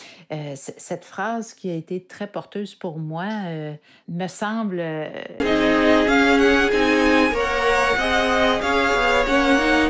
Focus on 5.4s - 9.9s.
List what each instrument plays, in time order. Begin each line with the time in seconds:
5.40 cello C4, viola D#4, violin G#4 D#5
6.06 viola C#4, cello C#4, violin F5
6.38 violin F#5
6.72 cello C4, viola D#4, violin G#5
7.31 cello A#3, viola A#4, violin C#5
7.39 violin F#5
7.97 cello C4, viola G#4, violin D#5
8.61 cello C#4, violin C#5 F5
8.94 cello B3
9.26 cello A#3, viola C#4, violin F#5
9.58 viola D#4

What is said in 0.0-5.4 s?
euh, cette phrase qui a été très porteuse pour moi me semble